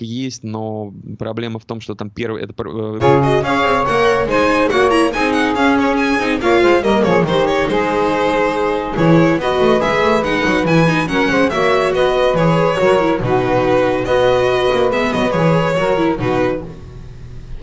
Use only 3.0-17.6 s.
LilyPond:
<<
  \new Staff \with { instrumentName = "violin" } { \time 4/4 \tempo 4 = 141 cis''8 dis''8 f''4 fis''4 gis''4 | fis''8 ais''8 gis''8 fis''8 f''8 cis''8 gis''4 | f''4 dis''8 cis''8 c''8 cis''8 c''4~ | c''2 cis''4 dis''4 |
e''4 fis''4 gis''4 fis''4 | e''4 dis''4 cis''2 | b'2 dis''2 | e''8 dis''8 cis''2 b'4 | }
  \new Staff \with { instrumentName = "saxophone" } { \time 4/4 gis'4 cis''2 c''4 | cis''4 gis'2. | cis''8 c''8 ais'8 gis'8 g'4 gis'4~ | gis'2. b'4~ |
b'2. ais'8 c''8 | cis''4 b'2 ais'4 | fis'2 b'2~ | b'2 ais'4 fis'4 | }
  \new Staff \with { instrumentName = "viola" } { \time 4/4 f'8 fis'8 gis'4 ais'4 dis'4 | fis'8 e'8 dis'4 cis'4. dis'8 | f'4 ais4 dis'2~ | dis'2 e'4 fis'4 |
gis'4 dis'4 e'8 dis'8 cis'4 | fis'2 gis'4 fis'8 e'8 | dis'2 fis'2 | b4 gis'4 fis'8 e'8 dis'4 | }
  \new Staff \with { instrumentName = "double bass" } { \time 4/4 cis4 cis'8 c'8 ais4 gis4 | ais4 c'4 cis'4. c'8 | ais8 gis8 g8 f8 dis4 gis4~ | gis2 e4 b8 a8 |
gis8 a8 gis8 fis8 e4 fis8 gis8 | ais4 b4 e4 fis4 | b,2 b4. ais8 | gis8 fis8 e4 fis4 b,4 | }
>>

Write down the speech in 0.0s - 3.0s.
и есть, но проблема в том, что там первый, это э,